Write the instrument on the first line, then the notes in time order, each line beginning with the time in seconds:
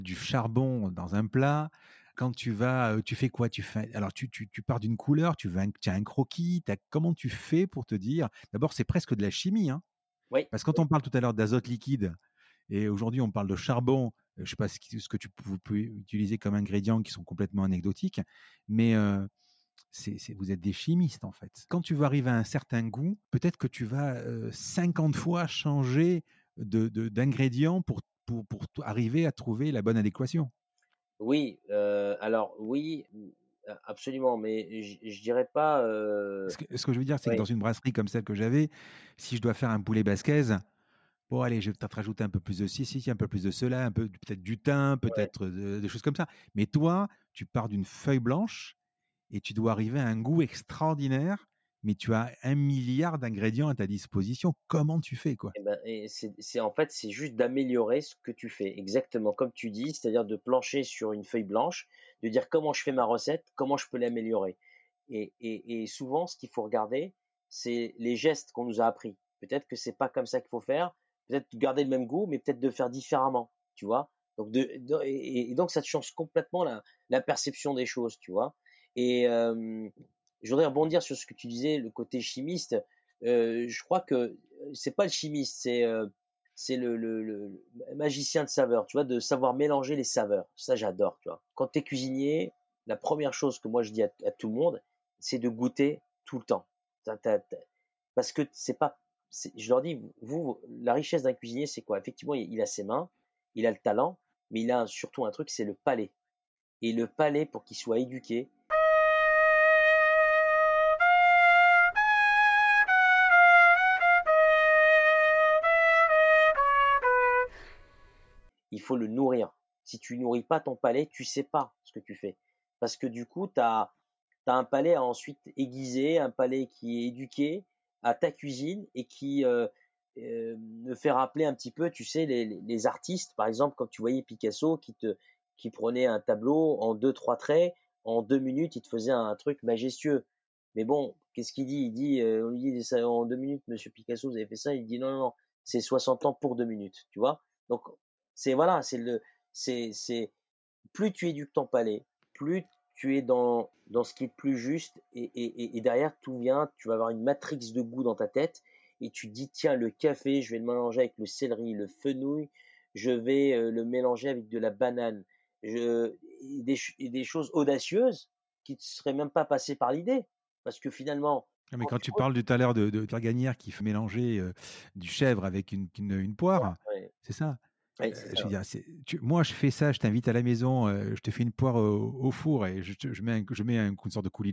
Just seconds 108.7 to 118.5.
trumpet
108.70 D#5
110.99 F5
111.94 G#5
112.87 F#5
113.30 F5
113.76 F#5
114.00 F5
114.26 D#5
115.62 E5
116.08 D#5
116.55 C#5
117.02 B4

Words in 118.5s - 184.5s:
il faut le nourrir si tu nourris pas ton palais, tu sais pas ce que tu fais. Parce que du coup, tu as, un palais à ensuite aiguiser, un palais qui est éduqué à ta cuisine et qui euh, euh, me fait rappeler un petit peu, tu sais, les, les, artistes, par exemple, quand tu voyais Picasso qui te qui prenait un tableau en deux trois traits, en deux minutes, il te faisait un, truc majestueux. Mais bon, qu'est-ce qu'il dit? Il dit, euh, on lui dit en deux minutes, Monsieur Picasso, vous avez fait ça? Il dit non, non, non, c'est 60 ans pour deux minutes, tu vois? Donc c'est voilà, c'est le c'est, c'est plus tu éduques ton palais, plus tu es dans, dans ce qui est plus juste et, et, et derrière tout vient, tu vas avoir une matrix de goût dans ta tête et tu dis tiens le café, je vais le mélanger avec le céleri, le fenouil, je vais euh, le mélanger avec de la banane, je, et des, et des choses audacieuses qui ne seraient même pas passées par l'idée parce que finalement mais quand, tu parles tout à l'heure de, de Pierre Gagnère qui fait mélanger euh, du chèvre avec une, une, une poire, ouais. c'est ça. Euh, je veux dire, tu, moi, je fais ça, je t'invite à la maison, euh, je te fais une poire au, au four et je, je, mets un, je mets une sorte de coulis